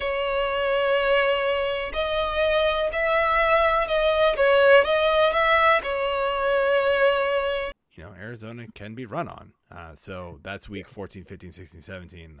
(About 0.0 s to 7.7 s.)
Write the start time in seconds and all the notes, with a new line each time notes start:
0.00 C#5
1.93 D#5
2.92 E5
3.87 D#5
4.36 C#5
4.84 D#5
5.32 E5
5.83 C#5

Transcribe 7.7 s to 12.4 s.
you know Arizona can be run on. Uh, so that's week 14, 15, 16, 17.